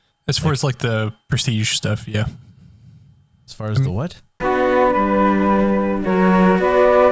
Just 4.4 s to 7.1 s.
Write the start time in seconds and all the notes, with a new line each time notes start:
4.40 B3 D4 F#4 B4
4.90 G3 B4
6.04 F#3 F#4 A#4 C#5
6.58 B3 B4 D5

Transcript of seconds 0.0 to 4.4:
as far as like the prestige stuff yeah as far as the what?